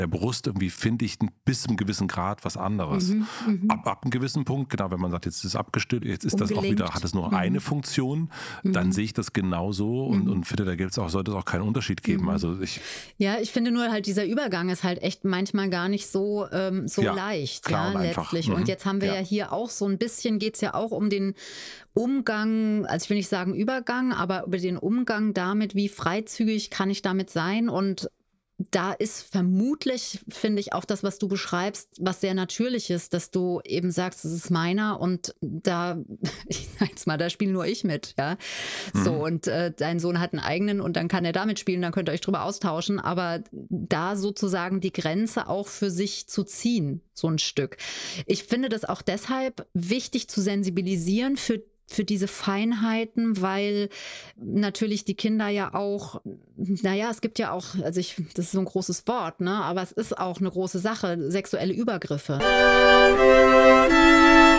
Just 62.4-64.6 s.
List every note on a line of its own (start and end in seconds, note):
62.40 63.14 B3
62.40 63.87 G4
62.40 63.12 D5
62.40 63.14 G5
63.16 63.87 C4
63.16 63.89 C5
63.16 63.89 E5
63.87 64.59 C#4
63.87 64.59 E4
63.87 64.59 E5
63.87 64.59 A5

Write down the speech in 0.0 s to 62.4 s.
der Brust irgendwie, finde ich, bis zum gewissen Grad was anderes. Mhm. Mhm. Ab, ab einem gewissen Punkt, genau, wenn man sagt, jetzt ist es abgestimmt, jetzt ist Umgelenkt. das auch wieder, hat es nur mhm. eine Funktion, dann sehe ich das genauso und, und finde, da gibt es auch, sollte es auch keinen Unterschied geben. Also ich. Ja, ich finde nur halt, dieser Übergang ist halt echt manchmal gar nicht so, ähm, so ja, leicht, ja, letztlich. Mhm. Und jetzt haben wir ja. ja. hier auch so ein bisschen, geht's ja auch um den Umgang, also ich will nicht sagen Übergang, aber über den Umgang damit, wie freizügig kann ich damit sein und da ist vermutlich, finde ich, auch das, was du beschreibst, was sehr natürlich ist, dass du eben sagst, es ist meiner und da, ich sag jetzt mal, da spiele nur ich mit, ja. Mhm. So, und äh, dein Sohn hat einen eigenen und dann kann er damit spielen, dann könnt ihr euch drüber austauschen, aber da sozusagen die Grenze auch für sich zu ziehen, so ein Stück. Ich finde das auch deshalb wichtig zu sensibilisieren für für diese Feinheiten, weil natürlich die Kinder ja auch, naja, es gibt ja auch, also ich, das ist so ein großes Wort, ne, aber es ist auch eine große Sache, sexuelle Übergriffe,